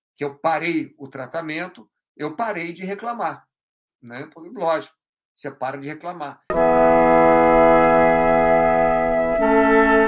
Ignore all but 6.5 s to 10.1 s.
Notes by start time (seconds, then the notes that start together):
6.50 E3 B3 G#4 E5
9.37 A3 C#4 A4